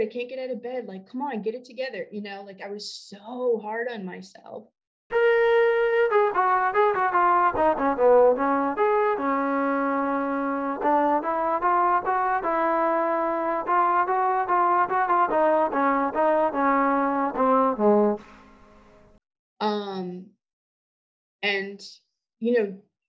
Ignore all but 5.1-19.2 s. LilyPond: \new Staff \with { instrumentName = "trombone" } { \time 4/4 \tempo 4 = 147 ais'2~ ais'8 gis'8 fis'4 | gis'8 fis'8 f'4 dis'8 cis'8 b4 | cis'4 gis'4 cis'2~ | cis'2 d'4 e'4 |
f'4 fis'4 e'2~ | e'4 f'4 fis'4 f'4 | fis'8 f'8 dis'4 cis'4 dis'4 | cis'2 c'4 gis4 | }